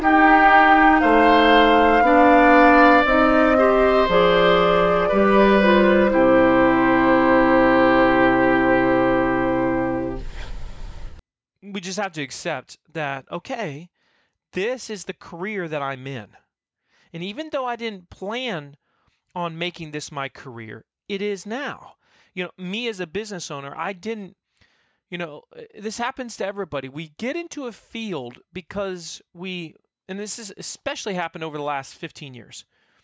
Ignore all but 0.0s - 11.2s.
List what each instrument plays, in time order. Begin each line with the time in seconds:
0.00 bassoon D#4, clarinet D#4, oboe G4, flute G5
1.00 bassoon A3, oboe C5, flute F5
2.01 bassoon B3, clarinet D4, oboe D5
3.05 bassoon C4, clarinet D#4, flute D#5
3.57 clarinet G4, oboe C5
4.08 bassoon F3, clarinet G#4, flute D5
5.08 bassoon G3, clarinet G4, oboe B4
5.59 clarinet F4, flute C5
6.08 bassoon C3, clarinet E4, oboe G4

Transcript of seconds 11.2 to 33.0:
we just have to accept that, okay, this is the career that I'm in. And even though I didn't plan on making this my career, it is now. You know, me as a business owner, I didn't, you know, uh, this happens to everybody. We get into a field because we, and this has especially happened over the last 15 years